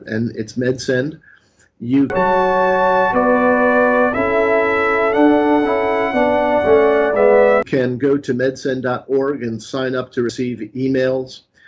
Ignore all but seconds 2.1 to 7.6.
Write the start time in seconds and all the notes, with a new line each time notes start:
2.10 F#3 F#4 C#5 A5
3.12 B3 B4 D5
4.13 C#4 E4 A4 E5
5.11 D4 F#5
5.63 C#4 E4
6.13 B3 D4 D5
6.63 A3 C#4
7.14 G#3 B3 E5